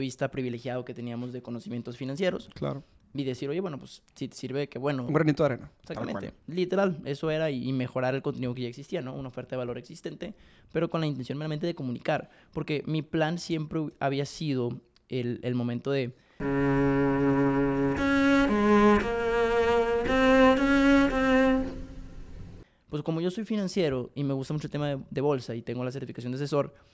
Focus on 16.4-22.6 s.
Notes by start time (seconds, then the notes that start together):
16.40 C#3
17.97 C#4
18.48 G#3
19.01 A#3
20.07 C4
20.57 C#4
21.10 C4